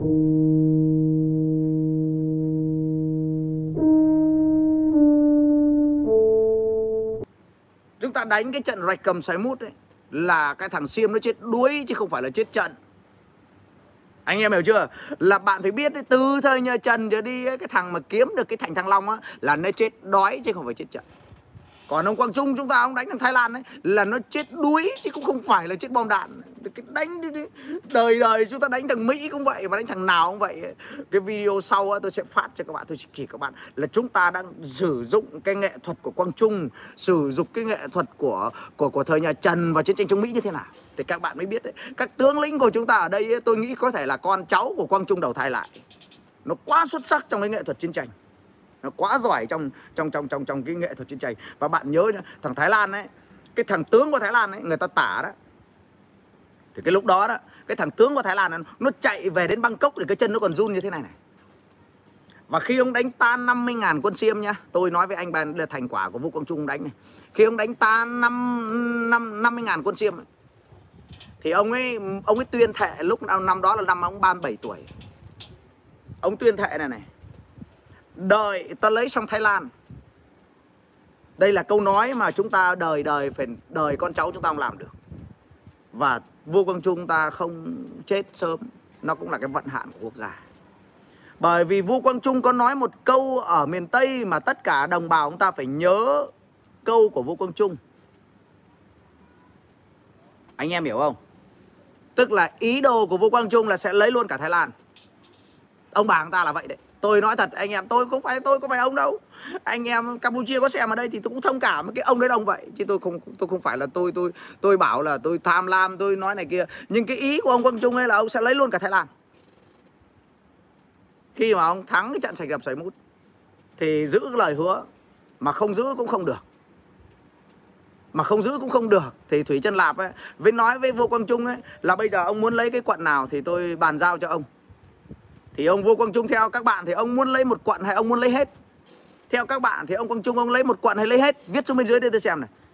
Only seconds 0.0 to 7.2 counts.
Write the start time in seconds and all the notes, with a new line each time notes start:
0.00 D#3
3.77 D#4
4.91 D4
6.04 A3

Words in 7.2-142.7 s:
Chúng ta đánh cái trận rạch cầm xoáy mút đấy là cái thằng xiêm nó chết đuối chứ không phải là chết trận. Anh em hiểu chưa? Là bạn phải biết đấy, từ thời nhà trần trở đi ấy, cái thằng mà kiếm được cái thành thăng long á là nó chết đói chứ không phải chết trận còn ông Quang Trung, chúng ta ông đánh thằng Thái Lan ấy, là nó chết đuối chứ cũng không phải là chết bom đạn. Cái đánh đời đời chúng ta đánh thằng Mỹ cũng vậy và đánh thằng nào cũng vậy. Cái video sau tôi sẽ phát cho các bạn, tôi chỉ chỉ các bạn là chúng ta đang sử dụng cái nghệ thuật của Quang Trung, sử dụng cái nghệ thuật của của của thời nhà Trần và chiến tranh chống Mỹ như thế nào. Thì các bạn mới biết đấy. Các tướng lĩnh của chúng ta ở đây tôi nghĩ có thể là con cháu của Quang Trung đầu thai lại. Nó quá xuất sắc trong cái nghệ thuật chiến tranh nó quá giỏi trong trong trong trong trong cái nghệ thuật chiến tranh. Và bạn nhớ nhá, thằng Thái Lan ấy cái thằng tướng của Thái Lan ấy người ta tả đó. Thì cái lúc đó đó cái thằng tướng của Thái Lan ấy, nó chạy về đến Bangkok thì cái chân nó còn run như thế này này. Và khi ông đánh tan 50.000 quân Xiêm nhá Tôi nói với anh bạn là thành quả của Vũ Quang Trung đánh này. Khi ông đánh tan 5, 5, 50.000 quân Xiêm ấy, Thì ông ấy ông ấy tuyên thệ lúc năm đó là năm ông 37 tuổi. Ông tuyên thệ này này Đợi ta lấy xong Thái Lan. Đây là câu nói mà chúng ta đời đời phải, đời con cháu chúng ta không làm được. Và vua Quang Trung ta không chết sớm, Nó cũng là cái vận hạn của quốc gia. Bởi vì vua Quang Trung có nói một câu ở miền Tây Mà tất cả đồng bào chúng ta phải nhớ câu của vua Quang Trung. Anh em hiểu không? Tức là ý đồ của vua Quang Trung là sẽ lấy luôn cả Thái Lan. Ông bà chúng ta là vậy đấy tôi nói thật, anh em, tôi không phải, tôi có phải ông đâu. Anh em campuchia có xem ở đây thì tôi cũng thông cảm với cái ông đấy ông vậy. Chứ tôi không tôi không phải là tôi tôi tôi bảo là tôi tham lam, tôi nói này kia. Nhưng cái ý của ông quang trung ấy là ông sẽ lấy luôn cả thái lan. Khi mà ông thắng cái trận sạch đập sấy mút, thì giữ cái lời hứa, mà không giữ cũng không được. Mà không giữ cũng không được, thì thủy chân lạp ấy, với nói với vô quang trung ấy, là bây giờ ông muốn lấy cái quận nào thì tôi bàn giao cho ông thì ông vua Quang Trung theo các bạn thì ông muốn lấy một quận hay ông muốn lấy hết? Theo các bạn thì ông Quang Trung ông lấy một quận hay lấy hết? Viết xuống bên dưới đây tôi xem này.